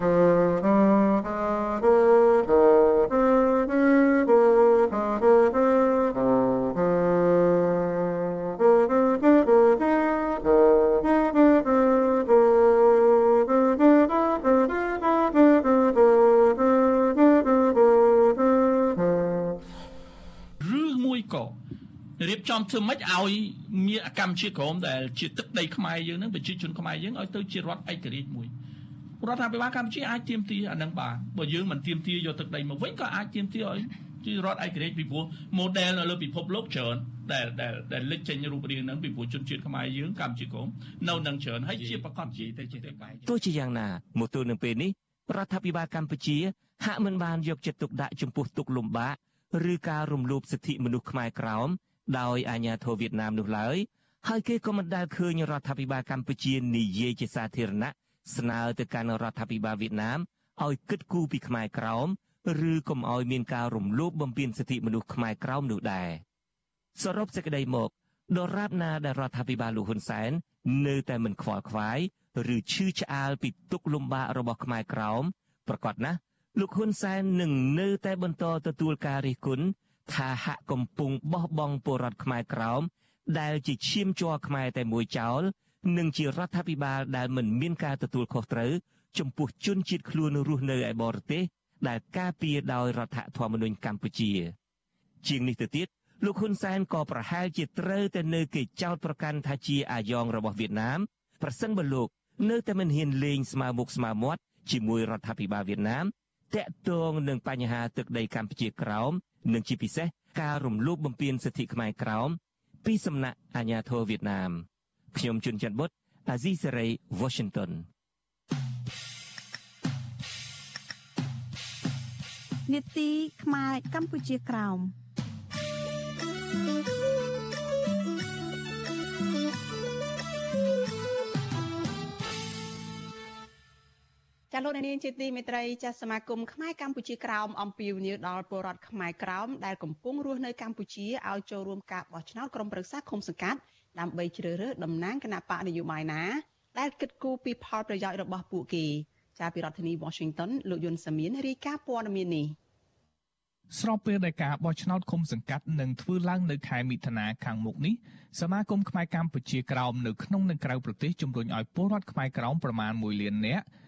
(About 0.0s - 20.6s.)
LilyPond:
\new Staff \with { instrumentName = "bassoon" } { \time 4/4 \tempo 4 = 98 f4 g4 gis4 ais4 | dis4 c'4 cis'4 ais4 | gis8 ais8 c'4 c4 f4~ | f2 ais8 c'8 d'8 ais8 |
dis'4 dis4 dis'8 d'8 c'4 | ais2 c'8 d'8 e'8 c'8 | f'8 e'8 d'8 c'8 ais4 c'4 | d'8 c'8 ais4 c'4 f4 | }